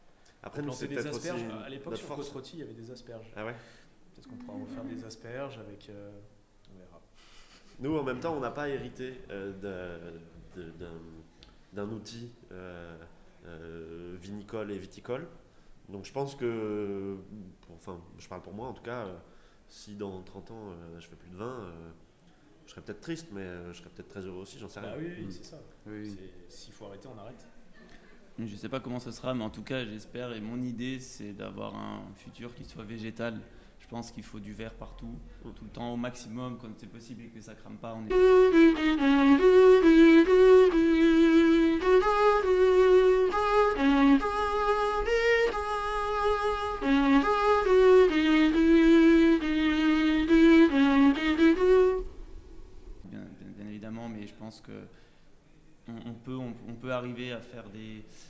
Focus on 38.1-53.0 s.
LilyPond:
\new Staff \with { instrumentName = "viola" } { \time 4/4 \tempo 4 = 138 fis'4 e'8 dis'8 cis'4 fis'4 | e'4 fis'4 e'2~ | e'8 fis'8 gis'4 fis'2 | gis'4 cis'4 gis'2 |
ais'4 gis'2. | cis'4 gis'4 fis'4 dis'4 | e'2 dis'2 | e'4 cis'4 dis'8 e'8 fis'4 | }